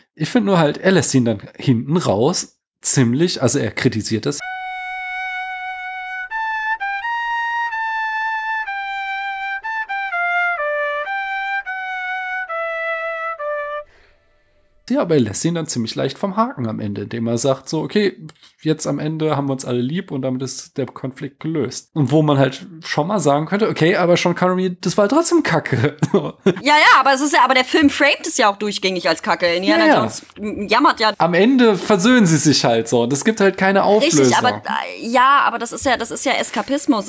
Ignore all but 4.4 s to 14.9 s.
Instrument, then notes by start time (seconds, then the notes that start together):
trumpet
4.40 F#5
6.29 A5
6.79 G5
7.02 A#5
7.71 A5
8.66 G5
9.62 A5
9.88 G5
10.11 F5
10.57 D5
11.05 G5
11.65 F#5
12.47 E5
13.38 D5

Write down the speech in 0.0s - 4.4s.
Ich finde nur halt, er lässt ihn dann hinten raus ziemlich, also er kritisiert das